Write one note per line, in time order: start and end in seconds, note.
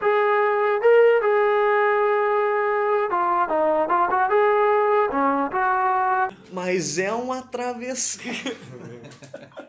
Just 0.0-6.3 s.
0.01 0.81 G#4
0.81 1.21 A#4
1.21 3.10 G#4
3.10 3.48 F4
3.48 3.88 D#4
3.89 4.09 F4
4.10 4.29 F#4
4.29 5.09 G#4
5.11 5.51 C#4
5.51 6.29 F#4